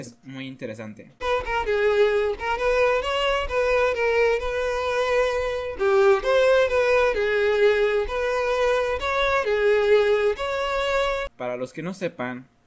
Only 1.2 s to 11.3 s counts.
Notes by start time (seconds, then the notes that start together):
1.21 B4
1.45 A#4
1.66 G#4
2.39 A#4
2.57 B4
3.02 C#5
3.48 B4
3.94 A#4
4.39 B4
5.79 G4
6.23 C5
6.68 B4
7.14 G#4
8.07 B4
9.00 C#5
9.44 G#4
10.36 C#5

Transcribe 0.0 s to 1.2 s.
es muy interesante.